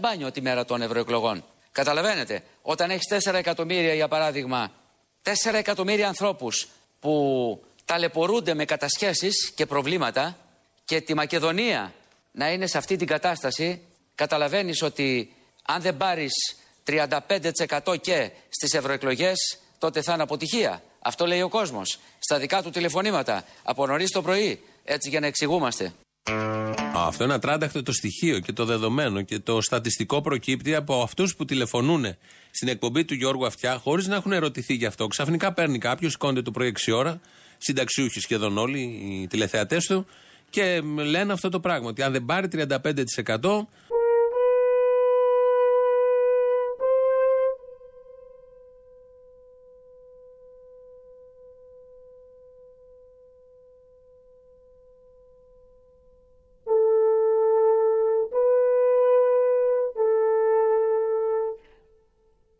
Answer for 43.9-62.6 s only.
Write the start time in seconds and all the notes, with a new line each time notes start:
43.90 A#4
44.31 B4
46.79 C5
47.57 B4
56.66 A4
58.31 B4
59.95 A4